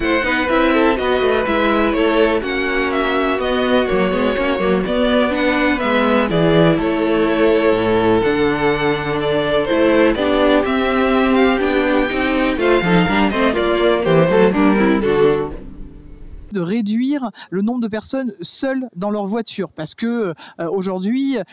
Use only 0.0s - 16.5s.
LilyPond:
<<
  \new Staff \with { instrumentName = "violin" } { \time 4/4 \tempo 4 = 124 fis''4 e''4 dis''4 e''4 | cis''4 fis''4 e''4 dis''4 | cis''2 d''4 fis''4 | e''4 d''4 cis''2~ |
cis''4 fis''2 d''4 | c''4 d''4 e''4. f''8 | g''2 f''4. dis''8 | d''4 c''4 ais'4 a'4 | }
  \new Staff \with { instrumentName = "violin" } { \time 4/4 c''8 b'4 a'8 b'2 | a'4 fis'2.~ | fis'2. b'4~ | b'4 gis'4 a'2~ |
a'1~ | a'4 g'2.~ | g'2 c''8 a'8 ais'8 c''8 | f'4 g'8 a'8 d'8 e'8 fis'4 | }
  \new Staff \with { instrumentName = "viola" } { \time 4/4 e'8 dis'8 e'4 fis'4 e'4~ | e'4 cis'2 b4 | ais8 b8 cis'8 ais8 b4 d'4 | b4 e'2.~ |
e'4 d'2. | e'4 d'4 c'2 | d'4 dis'4 f'8 dis'8 d'8 c'8 | ais4. a8 ais8 c'8 d'4 | }
  \new Staff \with { instrumentName = "cello" } { \time 4/4 a8 b8 c'4 b8 a8 gis4 | a4 ais2 b4 | fis8 gis8 ais8 fis8 b2 | gis4 e4 a2 |
a,4 d2. | a4 b4 c'2 | b4 c'4 a8 f8 g8 a8 | ais4 e8 fis8 g4 d4 | }
>>